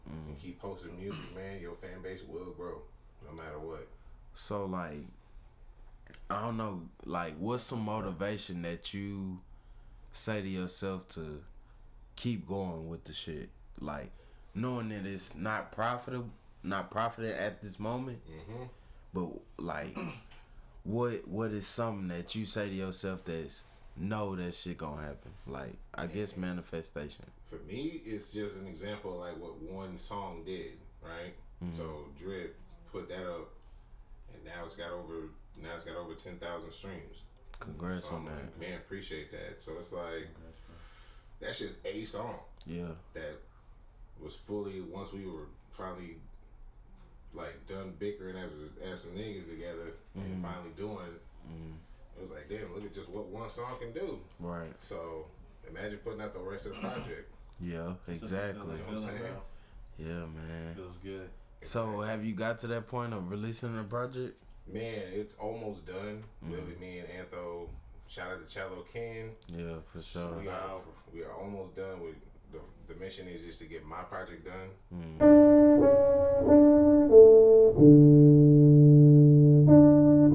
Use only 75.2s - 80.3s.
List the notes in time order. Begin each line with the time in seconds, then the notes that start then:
75.20 D4
75.80 C#4
76.47 D4
77.09 A3
77.78 D3
79.67 D4